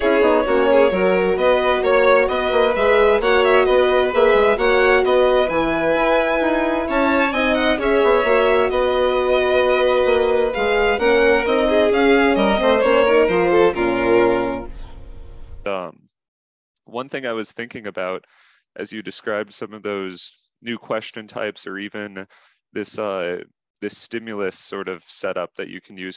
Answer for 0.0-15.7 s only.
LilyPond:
<<
  \new Staff \with { instrumentName = "violin" } { \time 4/4 \tempo 4 = 131 cis''2. dis''4 | cis''4 dis''4 e''4 fis''8 e''8 | dis''4 e''4 fis''4 dis''4 | gis''2. a''4 |
gis''8 fis''8 e''2 dis''4~ | dis''2. f''4 | fis''4 dis''4 f''4 dis''4 | cis''4 c''4 ais'2 | }
  \new Staff \with { instrumentName = "violin" } { \time 4/4 gis'4 fis'8 gis'8 ais'4 b'4 | cis''4 b'2 cis''4 | b'2 cis''4 b'4~ | b'2. cis''4 |
dis''4 cis''2 b'4~ | b'1 | ais'4. gis'4. ais'8 c''8~ | c''8 ais'4 a'8 f'2 | }
  \new Staff \with { instrumentName = "horn" } { \time 4/4 e'8 dis'8 cis'4 fis'2~ | fis'2 gis'4 fis'4~ | fis'4 gis'4 fis'2 | e'1 |
dis'4 gis'4 fis'2~ | fis'2. gis'4 | cis'4 dis'4 cis'4. c'8 | cis'8 dis'8 f'4 cis'2 | }
  \new Staff \with { instrumentName = "bassoon" } { \time 4/4 cis'8 b8 ais4 fis4 b4 | ais4 b8 ais8 gis4 ais4 | b4 ais8 gis8 ais4 b4 | e4 e'4 dis'4 cis'4 |
c'4 cis'8 b8 ais4 b4~ | b2 ais4 gis4 | ais4 c'4 cis'4 g8 a8 | ais4 f4 ais,2 | }
>>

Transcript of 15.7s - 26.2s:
um, one thing I was thinking about as you described some of those new question types or even this uh, this stimulus sort of setup that you can use